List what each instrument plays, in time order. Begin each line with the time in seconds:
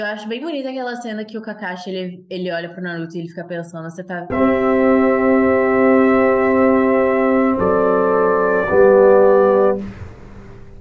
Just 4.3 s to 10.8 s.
4.30 trombone C4, tuba C4, horn G4, trumpet E5
7.57 tuba F#3, horn A4, trumpet D5
8.67 tuba G3, trombone B3, horn G4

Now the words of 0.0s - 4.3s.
acho bem bonita aquela cena que o Kakashi ele, ele olha pro Naruto e ele fica pensando: você tá,